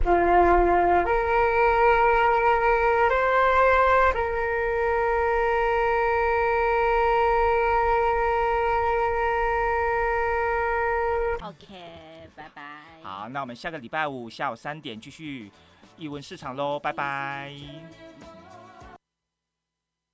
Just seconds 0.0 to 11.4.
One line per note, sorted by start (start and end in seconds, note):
0.05 1.05 F4
1.05 3.09 A#4
3.09 4.13 C5
4.14 11.38 A#4